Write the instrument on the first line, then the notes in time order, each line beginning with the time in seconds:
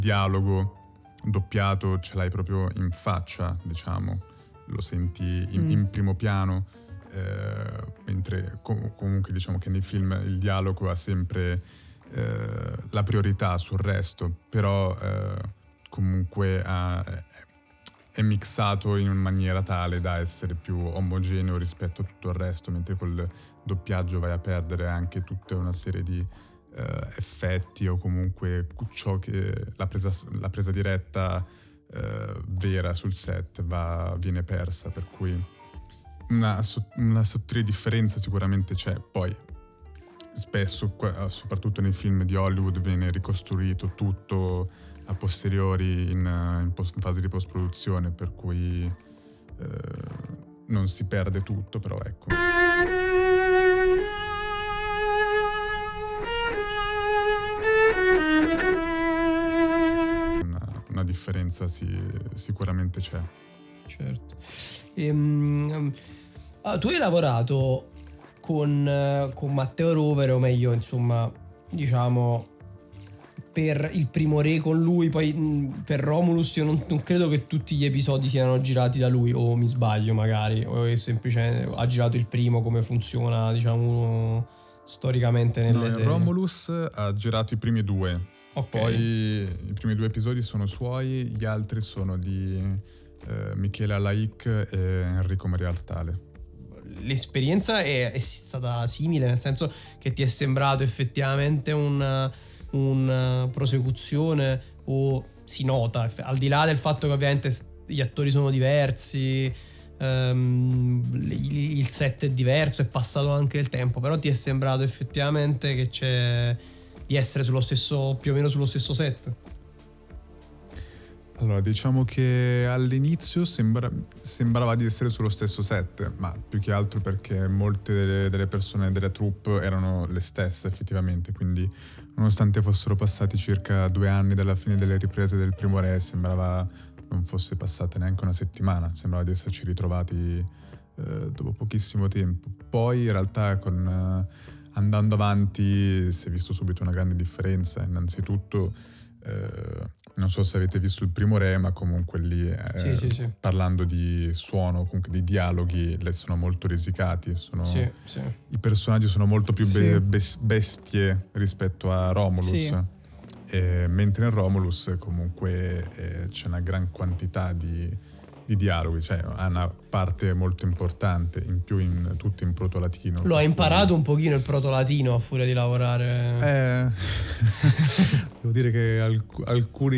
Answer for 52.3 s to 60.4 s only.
cello
52.30 F4
52.86 F#4
53.98 G#4
56.24 A#4
56.53 G#4
57.63 A4
57.92 F#4
58.16 D#4
58.45 E4
58.61 F#4
58.74 E4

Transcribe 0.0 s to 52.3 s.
dialogo doppiato ce l'hai proprio in faccia, diciamo, lo senti in, mm. in primo piano, eh, mentre com- comunque diciamo che nei film il dialogo ha sempre eh, la priorità sul resto, però eh, comunque ha, è mixato in maniera tale da essere più omogeneo rispetto a tutto il resto, mentre col doppiaggio vai a perdere anche tutta una serie di eh, effetti o comunque ciò che la presa, la presa diretta eh, vera sul set va, viene persa, per cui una, una sottile differenza sicuramente c'è. Poi spesso, eh, soprattutto nei film di Hollywood, viene ricostruito tutto a posteriori in, eh, in, post, in fase di post-produzione, per cui eh, non si perde tutto, però ecco,